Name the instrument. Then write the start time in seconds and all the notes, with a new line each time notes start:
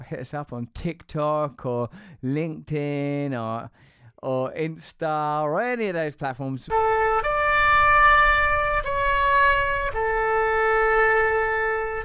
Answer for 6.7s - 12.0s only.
oboe
6.70 A4
7.23 D5
8.84 C#5
9.93 A4